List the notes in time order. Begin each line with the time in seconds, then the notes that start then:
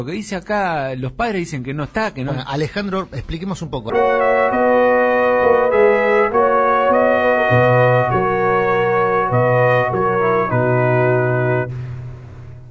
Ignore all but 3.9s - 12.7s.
3.90 A#3 F#4 C#5 F#5
4.20 E5
4.50 B3 B4 D#5
5.42 A#3
5.70 G#3 G#4 E5
6.31 A#3 F#4 C#5
6.88 B3 D#5
7.21 B4
7.36 A#4
7.48 B2 B4
8.10 F#3 A#4 C#5
9.28 B2 B4 D#5
9.89 F#3 A#4 C#5
10.20 E4
10.48 B2 D#4 F#4 B4